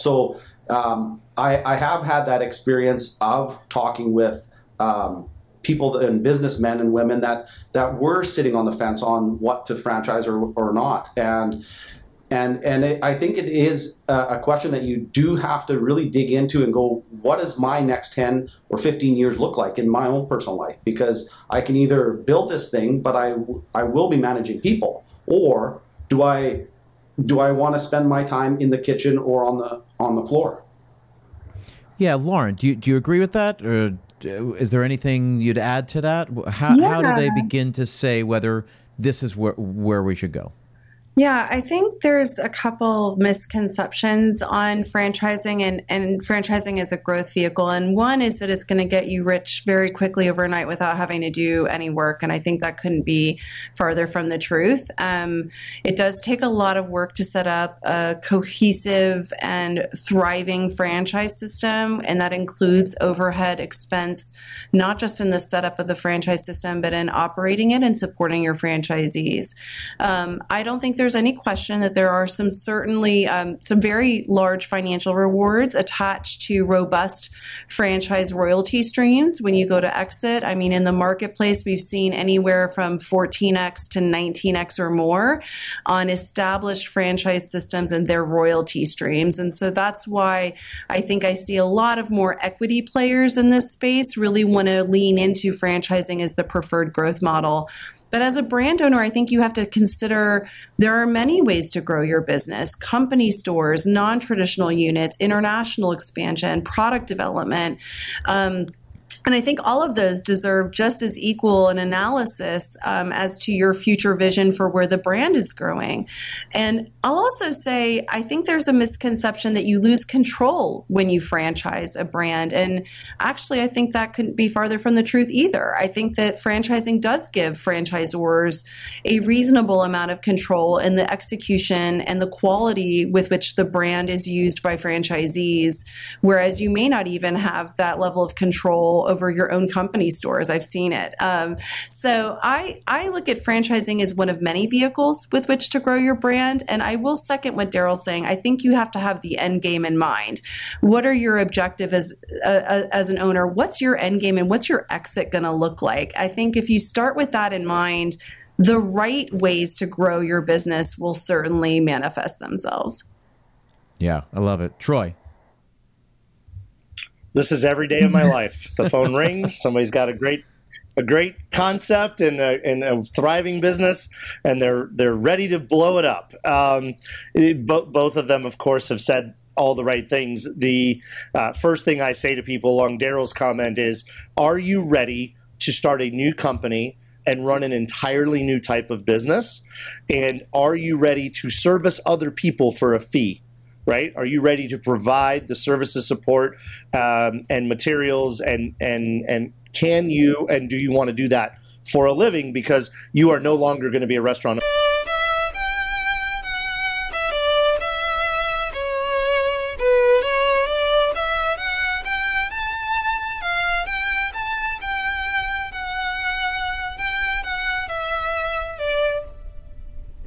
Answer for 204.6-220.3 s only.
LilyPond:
\new Staff \with { instrumentName = "violin" } { \time 4/4 \tempo 4 = 131 d''4 e''4 g''2 | fis''4. e''8 d''4 e''4~ | e''4 cis''2~ cis''16 b'8.~ | b'16 cis''4 d''4 e''4 fis''8.~ |
fis''16 g''4 a''2 f''8.~ | f''16 g''4 a''4 g''4.~ g''16~ | g''16 fis''2~ fis''8. g''4 | fis''4 e''2 d''4 | }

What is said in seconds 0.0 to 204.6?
So um, I, I, have had that experience of talking with um, people and businessmen and women that that were sitting on the fence on what to franchise or, or not, and and and it, I think it is a, a, question that you do have to really dig into and go, what does my next ten or fifteen years look like in my own personal life? Because I can either build this thing, but I I will be managing people, or do I do I want to spend my time in the kitchen or on the on the floor? Yeah, Lauren, do you do you agree with that, or uh, is there anything you'd add to that? How yeah. how do they begin to say whether this is where where we should go? Yeah, I think there's a couple misconceptions on franchising and, and franchising as a growth vehicle. And one is that it's going to get you rich very quickly overnight without having to do any work. And I think that couldn't be farther from the truth. Um, it does take a lot of work to set up a cohesive and thriving franchise system. And that includes overhead expense, not just in the setup of the franchise system, but in operating it and supporting your franchisees. Um, I don't think there's there's any question that there are some certainly um, some very large financial rewards attached to robust franchise royalty streams when you go to exit. I mean, in the marketplace, we've seen anywhere from 14x to 19x or more on established franchise systems and their royalty streams. And so that's why I think I see a lot of more equity players in this space really want to lean into franchising as the preferred growth model. But as a brand owner, I think you have to consider there are many ways to grow your business company stores, non traditional units, international expansion, product development. Um, and I think all of those deserve just as equal an analysis um, as to your future vision for where the brand is growing. And I'll also say, I think there's a misconception that you lose control when you franchise a brand. And actually, I think that couldn't be farther from the truth either. I think that franchising does give franchisors a reasonable amount of control in the execution and the quality with which the brand is used by franchisees, whereas you may not even have that level of control over your own company stores. I've seen it. Um, so I I look at franchising as one of many vehicles with which to grow your brand. And I will second what Darryl's saying. I think you have to have the end game in mind. What are your objective as uh, as an owner? What's your end game and what's your exit going to look like? I think if you start with that in mind, the right ways to grow your business will certainly manifest themselves. Yeah, I love it. Troy. This is every day of my life. The phone rings. Somebody's got a great a great concept and a, and a thriving business, and they're they're ready to blow it up. Um, it, bo- both of them, of course, have said all the right things. The uh, first thing I say to people along Darryl's comment is, "Are you ready to start a new company?" And run an entirely new type of business? And are you ready to service other people for a fee? Right? Are you ready to provide the services, support, um, and materials, and and and can you and do you want to do that for a living because you are no longer going to be a restaurant